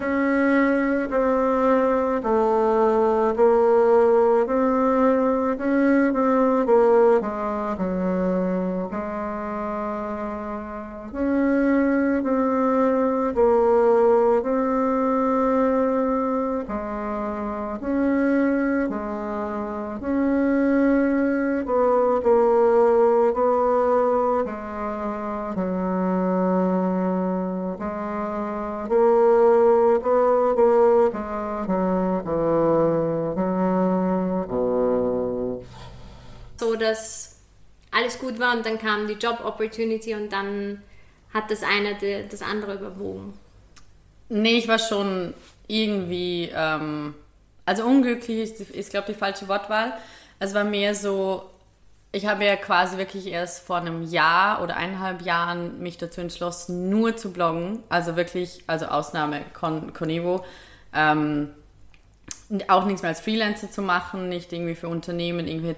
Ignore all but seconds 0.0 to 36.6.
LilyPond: \new Staff \with { instrumentName = "bassoon" } { \time 4/4 \tempo 4 = 54 cis'4 c'4 a4 ais4 | c'4 cis'8 c'8 ais8 gis8 fis4 | gis2 cis'4 c'4 | ais4 c'2 gis4 |
cis'4 gis4 cis'4. b8 | ais4 b4 gis4 fis4~ | fis4 gis4 ais4 b8 ais8 | gis8 fis8 e4 fis4 b,4 | }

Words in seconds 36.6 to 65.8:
so, dass alles gut war und dann kam die Job Opportunity und dann hat das eine das andere überwogen? Nee, ich war schon irgendwie, ähm, also unglücklich ist, ist glaube ich, die falsche Wortwahl. Es war mehr so, ich habe ja quasi wirklich erst vor einem Jahr oder eineinhalb Jahren mich dazu entschlossen, nur zu bloggen. Also wirklich, also Ausnahme Con Conevo. Ähm, auch nichts mehr als Freelancer zu machen, nicht irgendwie für Unternehmen irgendwelche